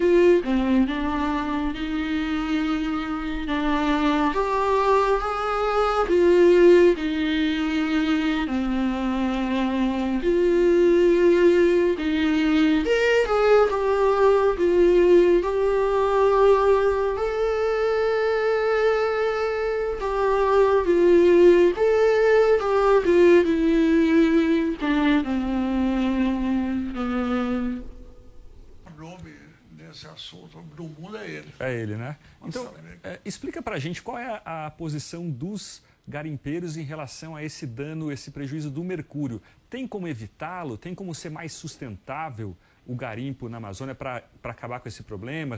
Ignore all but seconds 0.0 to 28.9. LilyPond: \new Staff \with { instrumentName = "viola" } { \time 4/4 \tempo 4 = 69 f'8 c'8 d'4 dis'2 | d'4 g'4 gis'4 f'4 | dis'4.~ dis'16 c'2 f'16~ | f'4.~ f'16 dis'4 ais'8 gis'8 g'16~ |
g'8. f'4 g'2 a'16~ | a'2. g'4 | f'4 a'4 g'8 f'8 e'4~ | e'8 d'8 c'2 b4 | }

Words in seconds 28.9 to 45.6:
O nome nesse assunto do mundo é ele. É ele, né? Então, é, explica pra gente qual é a, a posição dos garimpeiros em relação a esse dano, esse prejuízo do mercúrio. Tem como evitá-lo? Tem como ser mais sustentável o garimpo na Amazônia para acabar com esse problema?